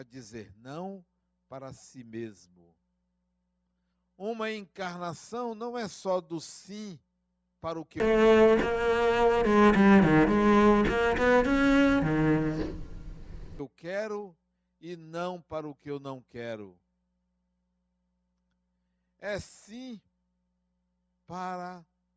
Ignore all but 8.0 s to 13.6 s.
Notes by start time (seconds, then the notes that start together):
8.00 A3
8.61 A#3
9.45 G#3
9.75 G3
10.03 D#3
10.27 G#3
10.88 A#3
11.17 B3
11.45 C#4
12.02 D#3